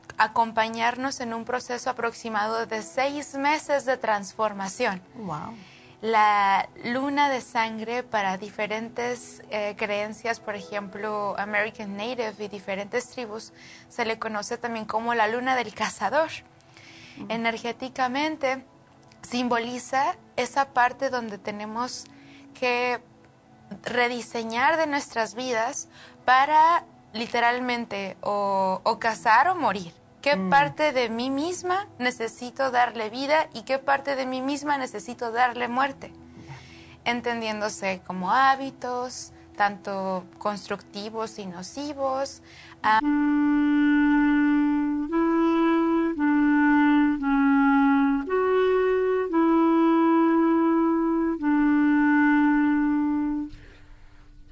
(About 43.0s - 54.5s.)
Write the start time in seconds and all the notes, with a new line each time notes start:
43.00 D4
45.09 E4
46.15 D4
47.18 C#4
48.26 F#4
49.29 E4
51.38 D4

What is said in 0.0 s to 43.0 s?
acompañarnos en un proceso aproximado de seis meses de transformación. Wow. La luna de sangre para diferentes eh, creencias, por ejemplo, American Native y diferentes tribus, se le conoce también como la luna del cazador. Energéticamente simboliza esa parte donde tenemos que rediseñar de nuestras vidas para literalmente o, o cazar o morir. ¿Qué Mm. parte de mí misma necesito darle vida y qué parte de mí misma necesito darle muerte? Entendiéndose como hábitos, tanto constructivos y nocivos.